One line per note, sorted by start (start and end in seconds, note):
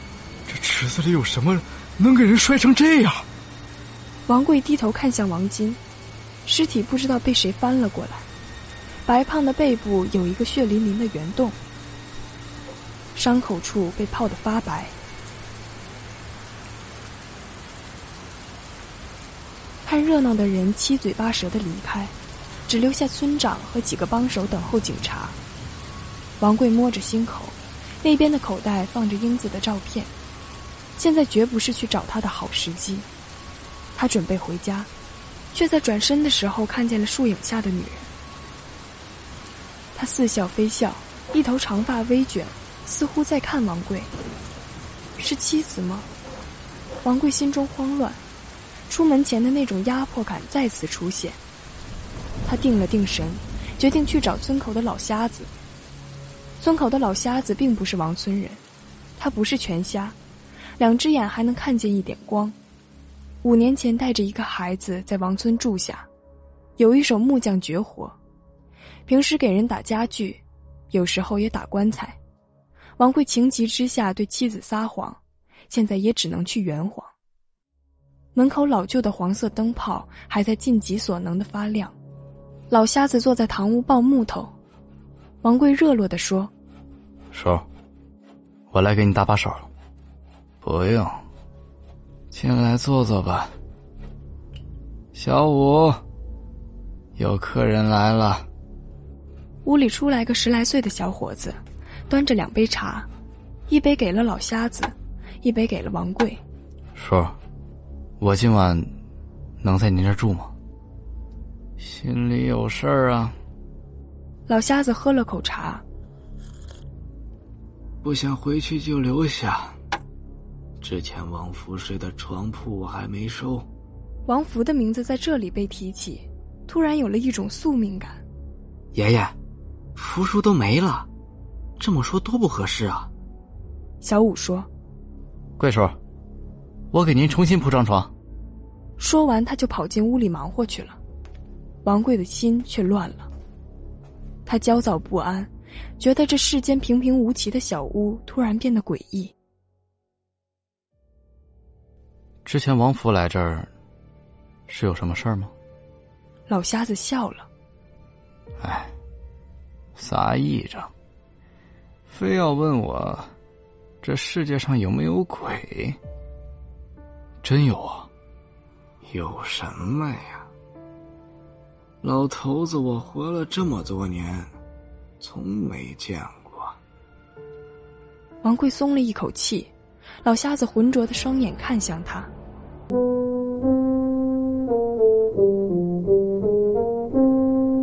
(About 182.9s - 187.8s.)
182.90 183.61 B3
183.62 184.67 C4
184.67 184.97 A#3
184.97 185.32 A3
185.36 185.69 G3
185.69 186.04 F3
186.06 186.41 G3
186.41 186.74 G#3
186.74 187.09 A#3
187.13 187.83 C4